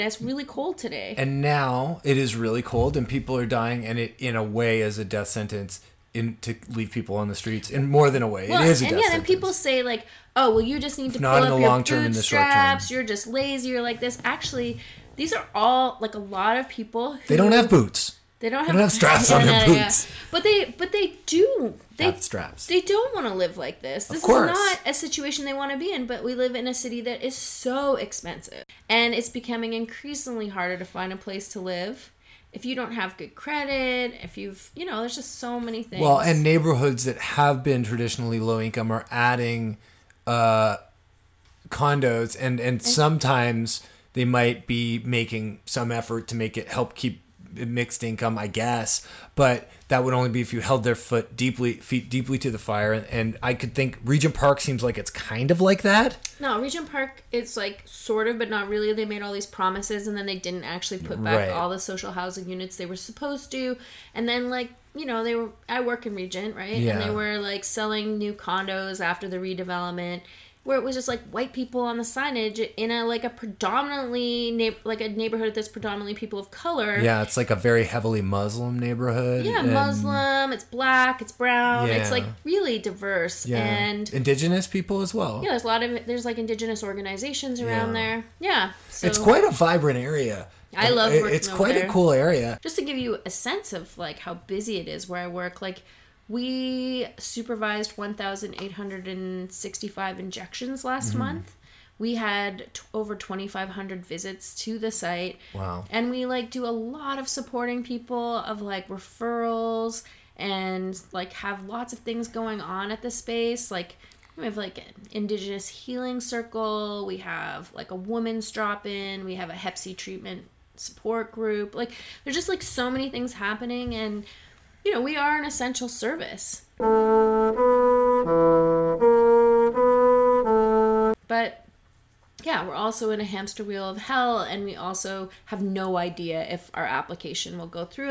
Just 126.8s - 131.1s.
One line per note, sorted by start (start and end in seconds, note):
126.80 127.52 A3
127.55 128.24 B3
128.24 128.96 E3
128.99 129.71 A#3
129.73 130.43 B3
130.43 131.14 A3